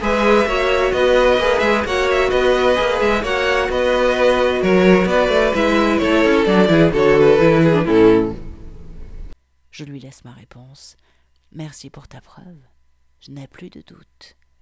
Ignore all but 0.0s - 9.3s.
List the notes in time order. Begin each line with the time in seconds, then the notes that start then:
0.00 G#3 G#4 B4 E5
0.45 A#3 F#4 C#5
0.92 B3 B4 D#5
1.38 A#3 G#4
1.58 G#3 E5
1.85 A#3 F#4 C#5 F#5
2.10 E5
2.29 B3 B4 D#5
2.75 A#3 G#4
3.00 G#3 E5
3.22 A#3 F#4 C#5 F#5
3.69 B3 B4 D#5
4.61 F#3 A#4 C#5
5.05 B3 B4 D5
5.28 A3
5.54 G#3 E4 E5
5.98 A3 A4 C#5
6.25 C#4
6.45 F#3 D4 D5
6.67 E3 E4 G#4
6.92 D3 F#4 A4 C#5
7.19 B4
7.38 E3 E4
7.63 G#4
7.73 D4
7.84 A2 C#4 E4 A4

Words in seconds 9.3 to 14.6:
Je lui laisse ma réponse. Merci pour ta preuve. Je n'ai plus de doute.